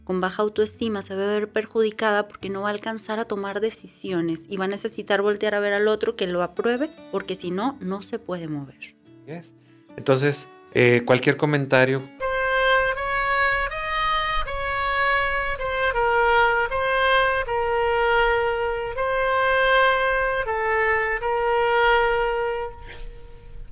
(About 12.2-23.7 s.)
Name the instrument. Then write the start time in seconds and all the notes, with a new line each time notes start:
oboe
12.20 C5
12.95 C#5
13.70 D#5
14.45 C#5
15.58 C5
15.93 A#4
16.70 C5
17.46 A#4
18.95 C5
20.45 A4
21.21 A#4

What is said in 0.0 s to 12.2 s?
con baja autoestima se va ver perjudicada porque no va a alcanzar a tomar decisiones y va a necesitar voltear a ver al otro que lo apruebe porque si no, no se puede mover. Entonces, eh, cualquier comentario